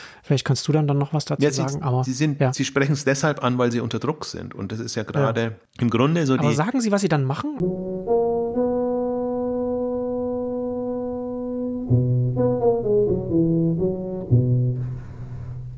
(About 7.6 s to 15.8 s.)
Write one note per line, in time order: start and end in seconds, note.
7.60 8.07 F#3
8.07 8.54 A#3
8.54 11.87 B3
11.89 12.36 B2
12.36 12.60 B3
12.60 12.83 A#3
12.83 13.07 G#3
13.08 13.29 F#3
13.29 13.77 E3
13.79 14.26 F#3
14.30 14.78 B2